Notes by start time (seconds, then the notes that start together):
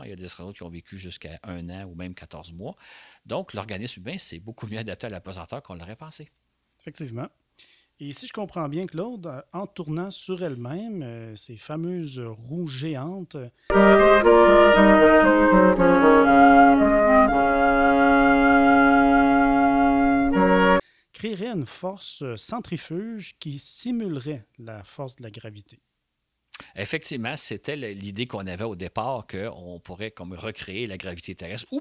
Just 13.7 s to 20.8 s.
13.70 G3 G4 A#4 D#5
13.98 G#3 C5
14.20 A#3 F4 A#4 D5
14.47 G#3
14.72 G3 D#4 D#5
14.98 D#3
15.21 G#3 G#4 C5
15.51 F#3
15.75 F3 C#4 C#5
16.00 D#3
16.24 C#3 F5
16.77 G#3 D#5
17.03 C4
17.27 C#3 C#4 F5
20.31 F#3 A#4 C#5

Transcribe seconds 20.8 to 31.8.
créerait une force centrifuge qui simulerait la force de la gravité. Effectivement, c'était l'idée qu'on avait au départ qu'on pourrait comme recréer la gravité terrestre, ou